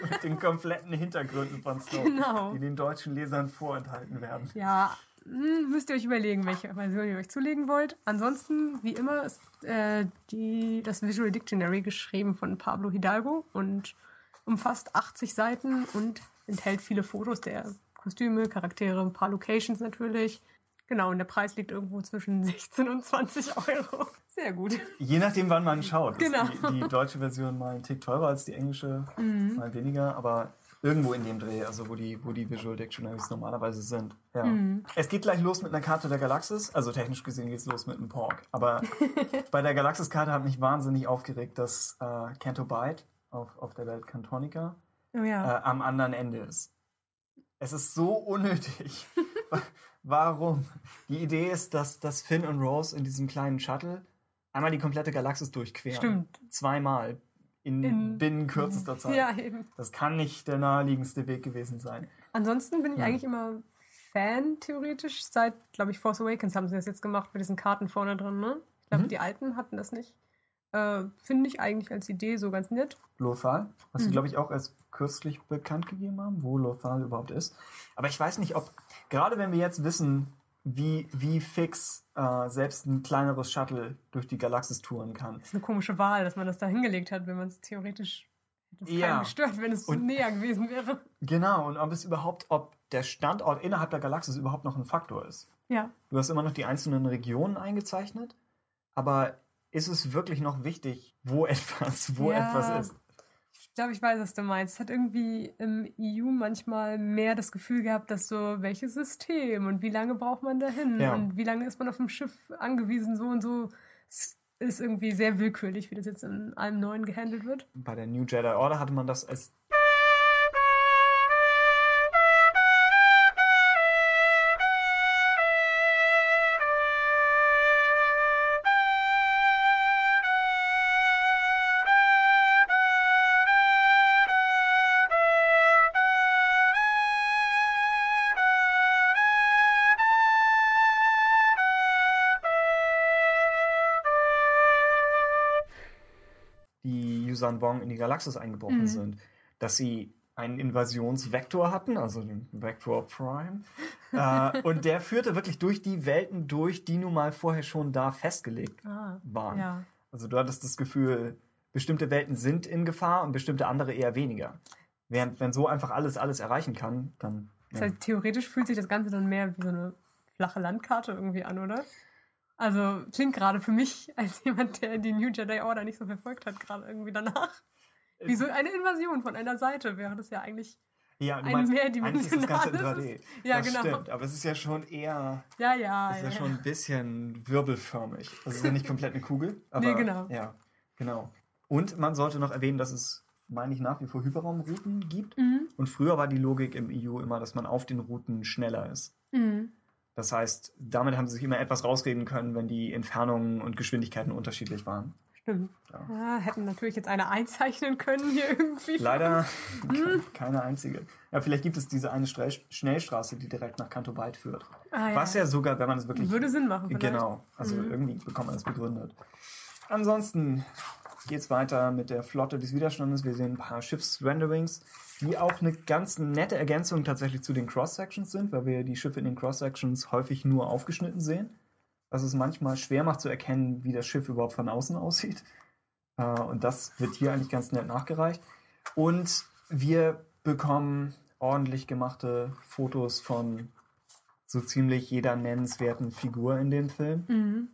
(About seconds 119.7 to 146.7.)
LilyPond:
\new Staff \with { instrumentName = "trumpet" } { \time 4/4 \tempo 4 = 74 d''4 cis''4 d''4 e''8 fis''8 | g''8 fis''8 e''4 fis''4 e''4~ | e''8 d''2~ d''8 g''4~ | g''4 fis''2 g''4 |
fis''4 g''4 fis''4 e''4 | fis''4 gis''2 fis''4 | gis''4 a''2 fis''4 | e''2 d''2 | }